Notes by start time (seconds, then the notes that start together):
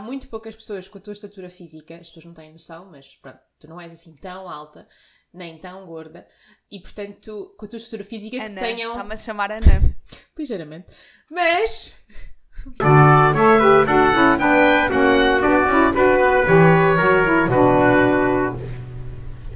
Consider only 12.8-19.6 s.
12.80 D3 F#4 A4 D5
13.33 A3 A4 C#5 E5
13.59 G4 B4
13.86 D4 F#4 A4 F#5
14.13 C#4 E4
14.38 B3 D4 B4 G5
14.89 A#3 C#4 F#4 F#5
15.40 B3 D4 D5
15.66 C#4 E4
15.94 D4 F#4 B4
16.19 B3
16.45 E3 G4 C#5
16.97 F#3 F#4 A#4
17.23 E4
17.48 B2 D4 F#4 B4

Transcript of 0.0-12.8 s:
muito poucas pessoas com a tua estatura física, as pessoas não têm noção, mas pronto, tu não és assim tão alta, nem tão gorda, e portanto, com a tua estatura física, que Ana, tenham. está-me a chamar Ana. Ligeiramente. Mas.